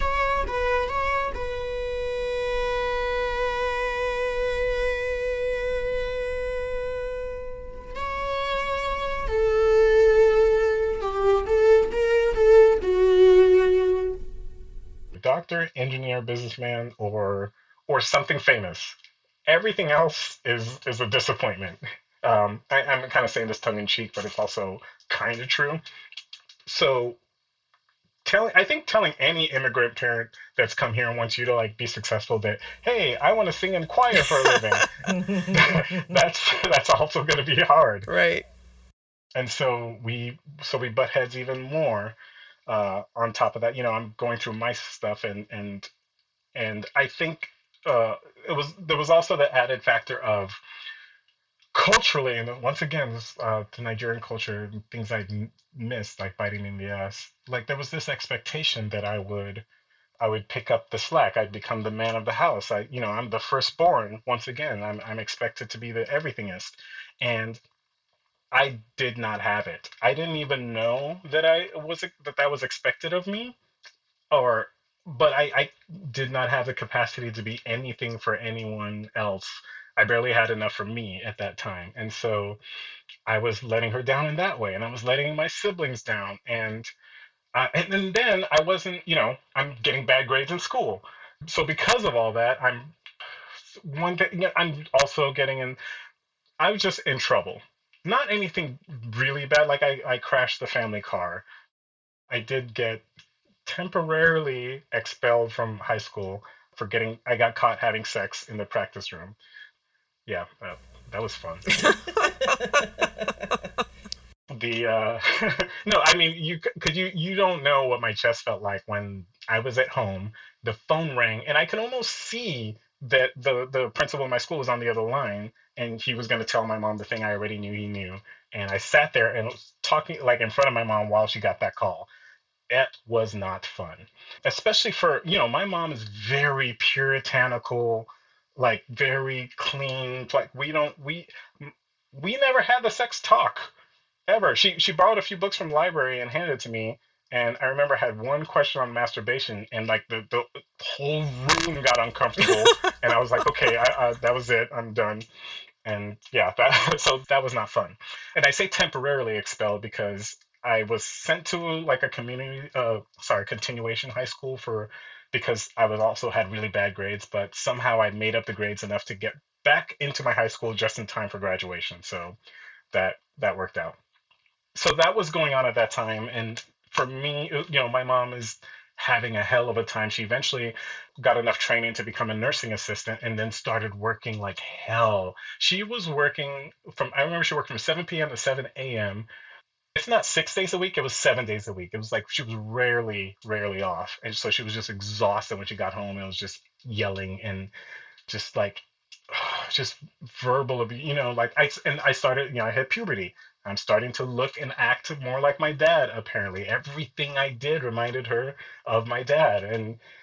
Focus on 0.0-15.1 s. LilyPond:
\new Staff \with { instrumentName = "viola" } { \time 4/4 \tempo 4 = 136 cis''4 b'4 cis''4 b'4~ | b'1~ | b'1~ | b'1~ |
b'2 cis''2~ | cis''4 a'2.~ | a'4 g'4 a'4 ais'4 | a'4 fis'2. | }